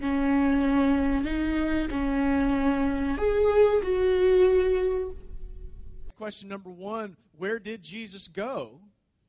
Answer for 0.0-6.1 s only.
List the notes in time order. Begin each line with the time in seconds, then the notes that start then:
0.00 C#4
1.24 D#4
1.90 C#4
3.17 G#4
3.82 F#4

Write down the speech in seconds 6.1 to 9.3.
question number one where did Jesus go?